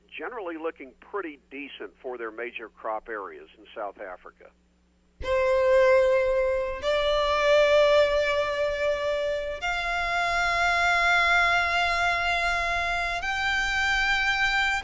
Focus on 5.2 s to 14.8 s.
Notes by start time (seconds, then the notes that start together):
5.23 C5
6.81 D5
9.60 F5
13.21 G5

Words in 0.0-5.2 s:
generally looking pretty decent for their major crop areas in South Africa.